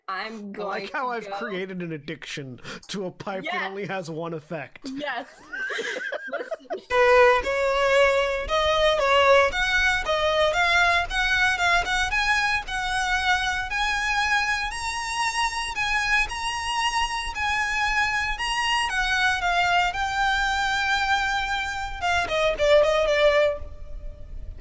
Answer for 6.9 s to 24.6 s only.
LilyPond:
\new Staff \with { instrumentName = "violin" } { \time 4/4 \tempo 4 = 115 b'4 cis''2 dis''4 | cis''4 fis''4 dis''4 f''4 | fis''4 f''8 fis''8 gis''4 fis''4~ | fis''4 gis''2 ais''4~ |
ais''4 gis''4 ais''2 | gis''2 ais''4 fis''4 | f''4 g''2.~ | g''4 f''8 dis''8 d''8 dis''8 d''4 | }